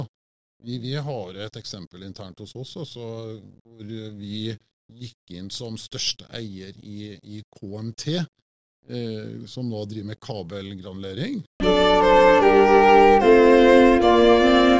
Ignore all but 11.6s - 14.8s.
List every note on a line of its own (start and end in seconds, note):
11.60 12.40 F#3
11.60 13.20 D4
11.60 12.41 A4
11.60 12.01 D5
12.01 12.40 C5
12.40 13.20 G3
12.40 13.21 G4
12.40 13.19 A#4
13.19 14.00 A3
13.19 14.01 C4
13.19 14.80 F4
13.19 13.99 C5
14.00 14.80 A#3
14.00 14.40 A#3
14.00 14.80 D5
14.40 14.80 C4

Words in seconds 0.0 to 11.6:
da. Vi, vi, har et eksempel internt hos oss også, hvor vi gikk inn som største eier i, i KMT, eh, som nå driver med kabelgranulering,